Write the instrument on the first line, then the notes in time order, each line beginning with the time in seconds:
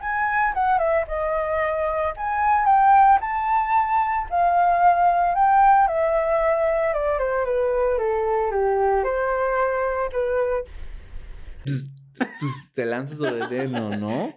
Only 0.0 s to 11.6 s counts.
flute
0.00 G#5
0.54 F#5
0.78 E5
1.07 D#5
2.16 G#5
2.65 G5
3.20 A5
4.29 F5
5.34 G5
5.87 E5
6.93 D5
7.19 C5
7.45 B4
7.98 A4
8.51 G4
9.03 C5
10.12 B4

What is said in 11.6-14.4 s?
pss, pss, te lanza su veneno, ¿no?